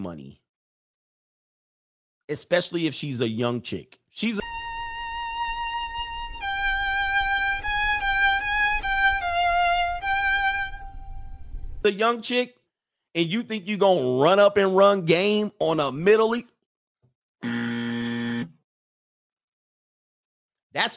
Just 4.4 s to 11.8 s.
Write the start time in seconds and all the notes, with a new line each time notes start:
4.40 A#5
6.40 G5
7.63 G#5
8.00 G5
8.40 G#5
8.82 G5
9.21 F5
10.00 G5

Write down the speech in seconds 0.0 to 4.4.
money. Especially if she's a young chick. She's